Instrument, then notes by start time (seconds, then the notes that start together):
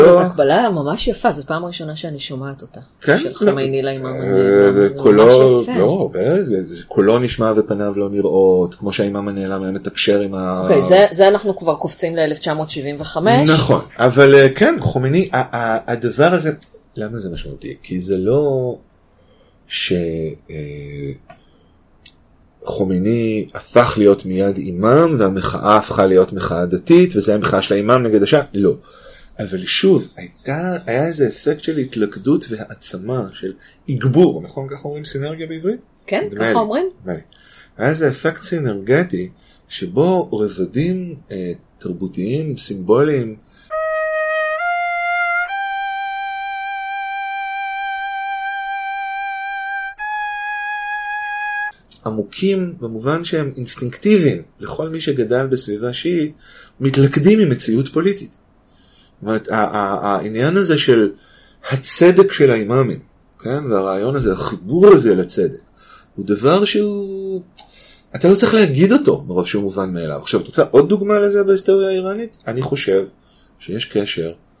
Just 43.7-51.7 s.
trumpet
43.70 D#5
44.58 F5
45.48 G5
49.97 G#5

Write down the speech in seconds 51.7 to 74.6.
עמוקים במובן שהם אינסטינקטיביים לכל מי שגדל בסביבה שיעית, מתלכדים עם מציאות פוליטית. אומרת, העניין הזה של הצדק של האימאמים, כן, והרעיון הזה, החיבור הזה לצדק, הוא דבר שהוא... אתה לא צריך להגיד אותו מרוב שהוא מובן מאליו. עכשיו, את רוצה עוד דוגמה לזה בהיסטוריה האיראנית? אני חושב שיש קשר